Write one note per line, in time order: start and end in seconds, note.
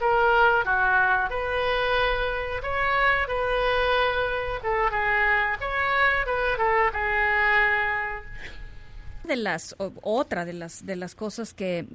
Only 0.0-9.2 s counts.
0.00 0.64 A#4
0.64 1.29 F#4
1.29 2.61 B4
2.62 3.28 C#5
3.28 4.59 B4
4.63 4.91 A4
4.91 5.57 G#4
5.60 6.26 C#5
6.26 6.58 B4
6.58 6.91 A4
6.93 8.24 G#4